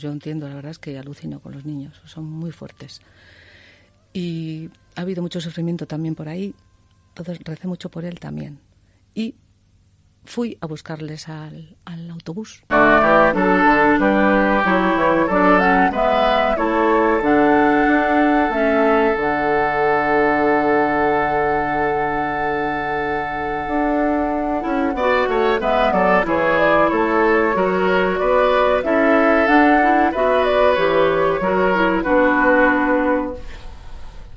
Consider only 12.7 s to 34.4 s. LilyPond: <<
  \new Staff \with { instrumentName = "flute" } { \time 4/4 \tempo 4 = 93 d''4 a'4 b'4 cis''4 | d''8 fis''8 e''4 cis''4 fis''4~ | fis''4 e''4 fis''2~ | fis''1~ |
fis''1 | e''8 d''8 cis''8 d''8 cis''2 | d''4 e''4 fis''4 e''8 d''8 | cis''2 b'2 | }
  \new Staff \with { instrumentName = "oboe" } { \time 4/4 fis'8 g'8 a'4 g'2 | a'4 b'4 a'2~ | a'1~ | a'1~ |
a'2. d''8 cis''8 | b'8 a'8 gis'4 a'4 ais'4 | b'4 a'2 b'4~ | b'4 ais'4 fis'2 | }
  \new Staff \with { instrumentName = "clarinet" } { \time 4/4 a4 d'2 e'4 | d'8 cis'8 b4 e'4 d'4~ | d'4 cis'4 d'2~ | d'1~ |
d'2~ d'8 e'8 fis'4 | b4 e'2 fis'4~ | fis'4 e'4 d'8 e'8 fis'4 | g'4 fis'8 e'8 d'2 | }
  \new Staff \with { instrumentName = "bassoon" } { \time 4/4 d8 e8 fis8 d8 g4 fis8 e8 | fis4 gis4 a4 d4 | d'4 a4 d2~ | d1~ |
d4 d'4. cis'8 b8 a8 | gis8 fis8 e4 a4 fis4 | b4 cis'4 d'4 b4 | e4 fis4 b2 | }
>>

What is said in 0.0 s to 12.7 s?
Yo entiendo, la verdad es que alucino con los niños, son muy fuertes. Y ha habido mucho sufrimiento también por ahí, entonces recé mucho por él también. Y fui a buscarles al, autobús